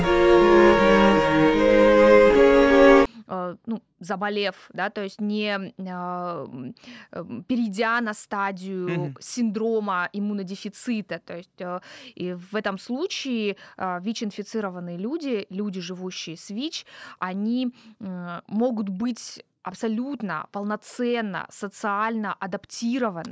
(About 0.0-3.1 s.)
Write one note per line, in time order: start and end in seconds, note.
0.00 0.40 A#3
0.00 0.77 F4
0.00 1.90 A#4
0.00 1.55 C#5
0.40 0.78 G#3
0.77 1.16 G3
0.77 2.29 D#4
1.17 1.53 D#3
1.53 2.28 G#3
1.53 2.33 C5
1.93 2.69 G#4
2.33 3.06 A#3
2.33 3.06 C#4
2.33 3.06 C#5
2.69 3.06 G4